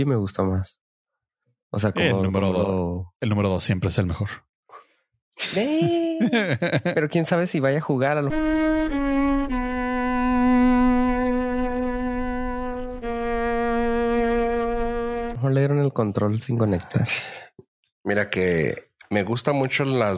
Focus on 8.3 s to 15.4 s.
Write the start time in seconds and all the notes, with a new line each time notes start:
8.30 D#4
8.90 C#4
9.48 B3
13.01 A#3